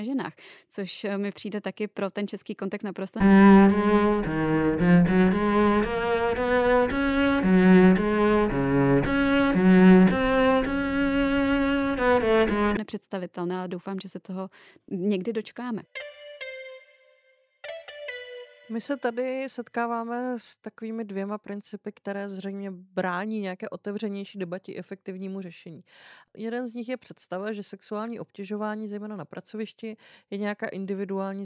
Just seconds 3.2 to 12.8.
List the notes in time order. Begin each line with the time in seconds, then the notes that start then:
3.20 G3
3.70 G#3
4.25 D#3
4.79 F3
5.07 F#3
5.32 G#3
5.83 A#3
6.36 B3
6.90 C#4
7.42 F#3
7.96 G#3
8.50 C#3
9.05 C#4
9.54 F#3
10.10 C4
10.65 C#4
11.98 B3
12.21 A3
12.49 G#3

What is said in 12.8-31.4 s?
nepředstavitelné, ale doufám, že se toho někdy dočkáme. My se tady setkáváme s takovými dvěma principy, které zřejmě brání nějaké otevřenější debatě efektivnímu řešení. Jeden z nich je představa, že sexuální obtěžování, zejména na pracovišti, je nějaká individuální